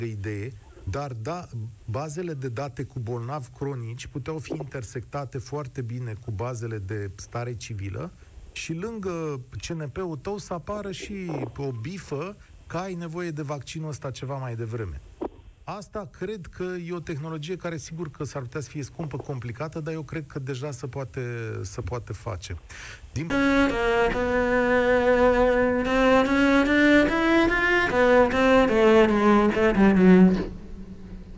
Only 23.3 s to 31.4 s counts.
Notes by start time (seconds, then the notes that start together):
23.30 C#4
23.70 A#3
24.13 B3
25.85 C4
26.25 C#4
26.66 D4
27.09 E4
27.49 F4
27.90 B3
28.31 C4
28.68 A3
29.09 G#3
29.54 A3
29.75 G3
29.95 F#3